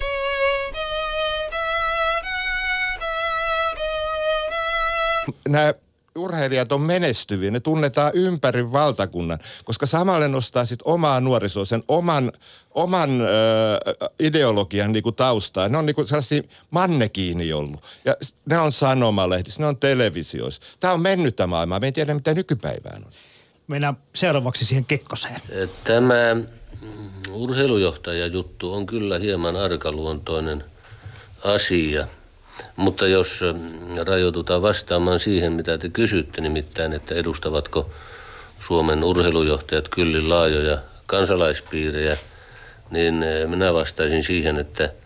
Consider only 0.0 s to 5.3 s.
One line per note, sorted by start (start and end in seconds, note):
0.00 0.72 C#5
0.73 1.48 D#5
1.51 2.22 E5
2.22 2.97 F#5
3.00 3.75 E5
3.76 4.50 D#5
4.50 5.25 E5